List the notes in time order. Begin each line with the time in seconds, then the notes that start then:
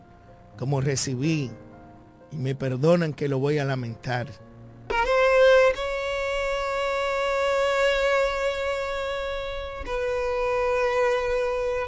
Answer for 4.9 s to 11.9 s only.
4.90 A#4
5.05 C5
5.75 C#5
9.86 B4